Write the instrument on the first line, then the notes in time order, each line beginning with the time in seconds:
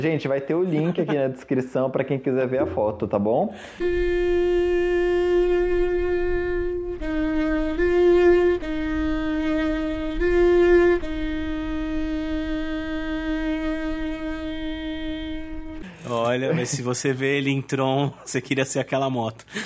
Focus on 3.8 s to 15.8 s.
viola
3.80 F4
7.00 D#4
7.77 F4
8.61 D#4
10.19 F4
11.01 D#4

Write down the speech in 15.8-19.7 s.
Olha, mas se você vê ele em Tron, você queria ser aquela moto.